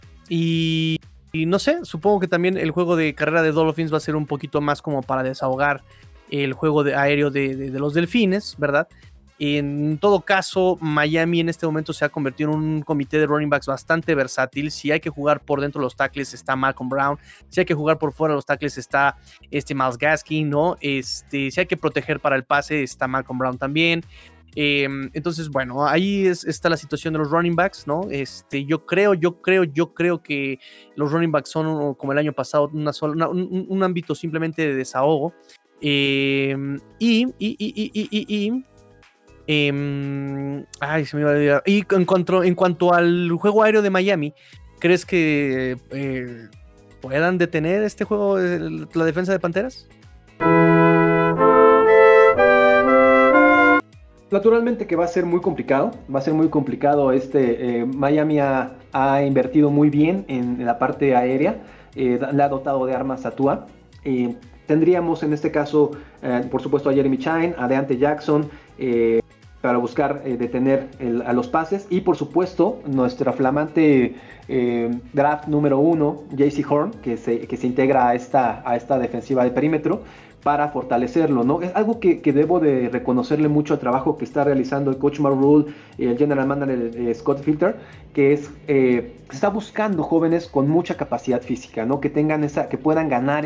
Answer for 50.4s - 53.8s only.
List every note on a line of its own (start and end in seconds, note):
50.40 51.37 E3
50.40 51.36 E4
50.40 51.38 G#4
50.40 51.36 B4
51.36 52.34 A3
51.36 51.84 C4
51.36 51.87 E4
51.36 51.87 A4
51.84 52.33 A4
51.84 52.35 C5
51.84 52.35 E5
52.35 52.82 B3
52.35 53.33 G4
52.35 52.83 D5
52.35 52.86 G5
52.82 53.30 C4
52.82 53.55 C5
52.82 53.33 E5
53.30 53.79 D4
53.30 53.80 F4
53.30 53.80 F5
53.55 53.79 B4